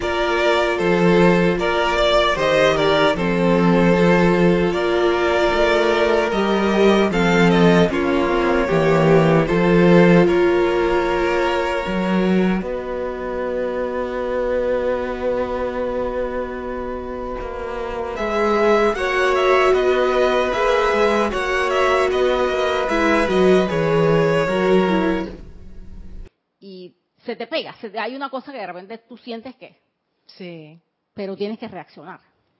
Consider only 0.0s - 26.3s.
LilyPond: <<
  \new Staff \with { instrumentName = "violin" } { \time 4/4 \tempo 4 = 76 d''4 c''4 d''4 dis''8 d''8 | c''2 d''2 | dis''4 f''8 dis''8 cis''2 | c''4 cis''2. |
dis''1~ | dis''2. e''4 | fis''8 e''8 dis''4 e''4 fis''8 e''8 | dis''4 e''8 dis''8 cis''2 | }
  \new Staff \with { instrumentName = "violin" } { \time 4/4 ais'4 a'4 ais'8 d''8 c''8 ais'8 | a'2 ais'2~ | ais'4 a'4 f'4 g'4 | a'4 ais'2. |
b'1~ | b'1 | cis''4 b'2 cis''4 | b'2. ais'4 | }
  \new Staff \with { instrumentName = "viola" } { \time 4/4 f'2. g'4 | c'4 f'2. | g'4 c'4 cis'8 c'8 ais4 | f'2. fis'4~ |
fis'1~ | fis'2. gis'4 | fis'2 gis'4 fis'4~ | fis'4 e'8 fis'8 gis'4 fis'8 e'8 | }
  \new Staff \with { instrumentName = "cello" } { \time 4/4 ais4 f4 ais4 dis4 | f2 ais4 a4 | g4 f4 ais4 e4 | f4 ais2 fis4 |
b1~ | b2 ais4 gis4 | ais4 b4 ais8 gis8 ais4 | b8 ais8 gis8 fis8 e4 fis4 | }
>>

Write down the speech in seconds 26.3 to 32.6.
y se te pega. hay una cosa que de repente tú sientes que. Sí. Pero tienes que reaccionar.